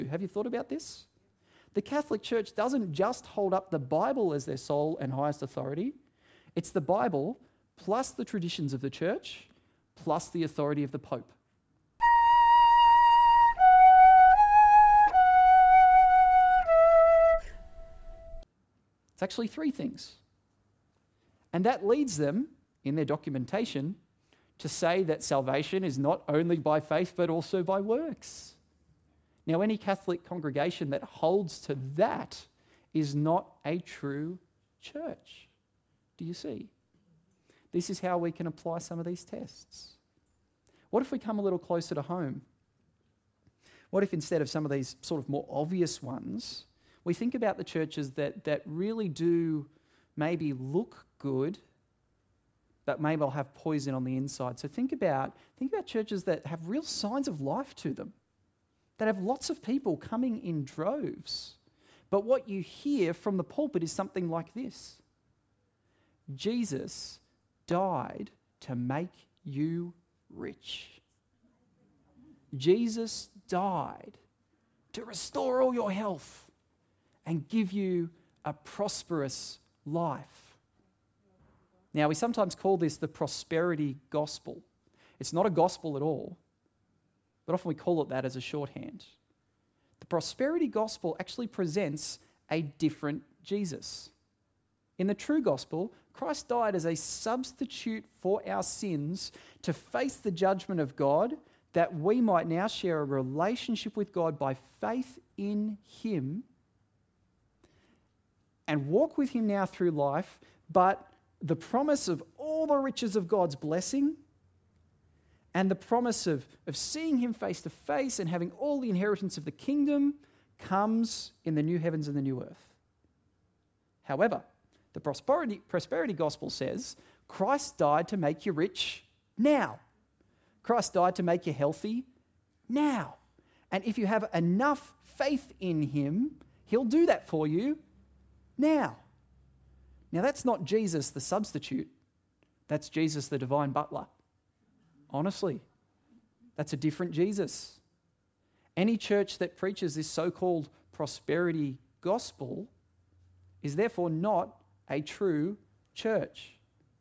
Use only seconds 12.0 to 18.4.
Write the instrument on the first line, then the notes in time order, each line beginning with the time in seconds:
flute
12.00 A#5
13.57 F#5
14.33 G#5
15.11 F#5
16.63 E5